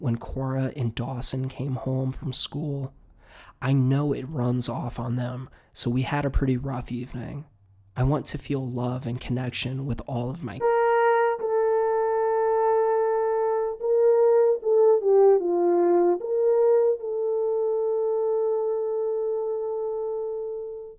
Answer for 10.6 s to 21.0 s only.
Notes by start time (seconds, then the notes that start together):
10.60 A#4
11.39 A4
13.80 A#4
14.62 A4
15.01 G4
15.39 F4
16.20 A#4
16.99 A4